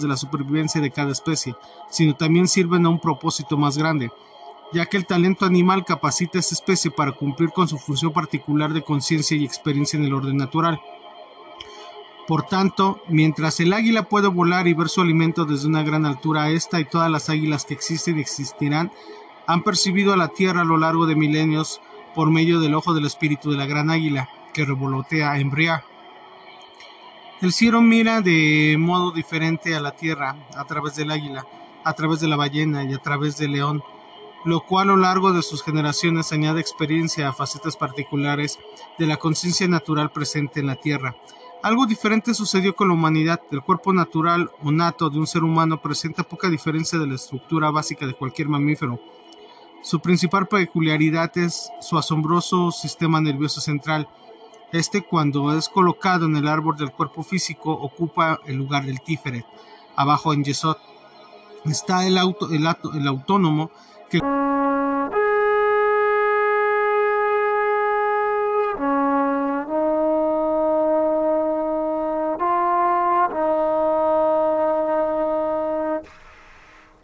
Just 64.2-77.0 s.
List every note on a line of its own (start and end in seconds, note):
64.20 65.11 C#4
65.12 68.75 G#4
68.77 69.67 C#4
69.67 72.39 D#4
72.39 73.30 F4
73.30 76.03 D#4